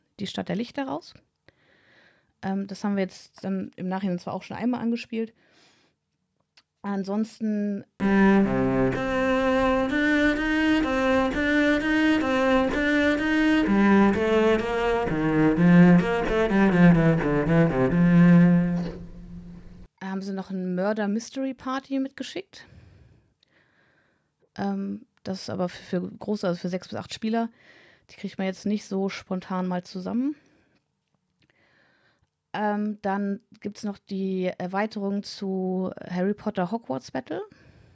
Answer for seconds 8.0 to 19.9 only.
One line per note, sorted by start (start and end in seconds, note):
8.00 8.44 G3
8.44 8.92 C3
8.95 9.89 C4
9.89 10.36 D4
10.36 10.83 D#4
10.83 11.30 C4
11.34 11.81 D4
11.81 12.21 D#4
12.21 12.68 C4
12.74 13.18 D4
13.18 13.65 D#4
13.66 14.14 G3
14.14 14.59 A3
14.59 15.06 A#3
15.09 15.57 D#3
15.57 16.00 F3
16.00 16.23 A#3
16.28 16.50 A3
16.50 16.72 G3
16.72 16.95 F3
16.95 17.18 E3
17.23 17.46 D3
17.46 17.69 E3
17.69 17.90 C3
17.90 18.84 F3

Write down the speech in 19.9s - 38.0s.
haben sie noch ein Murder Mystery Party mitgeschickt. Ähm, das ist aber für, für große, also für sechs bis acht Spieler. Die kriegt man jetzt nicht so spontan mal zusammen. Ähm, dann gibt es noch die Erweiterung zu Harry Potter Hogwarts Battle.